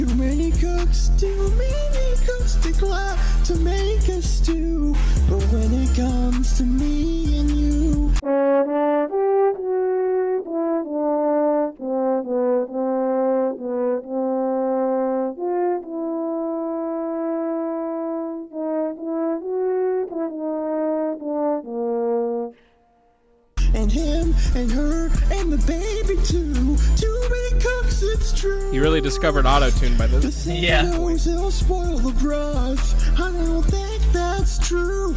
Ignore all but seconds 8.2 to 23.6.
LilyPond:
\new Staff \with { instrumentName = "horn" } { \time 4/4 \tempo 4 = 134 cis'4 d'4 g'4 fis'4~ | fis'4 e'4 d'2 | c'4 b4 c'2 | b4 c'2. |
f'4 e'2.~ | e'2. dis'4 | e'4 fis'4. e'8 dis'4~ | dis'4 d'4 ais2 | }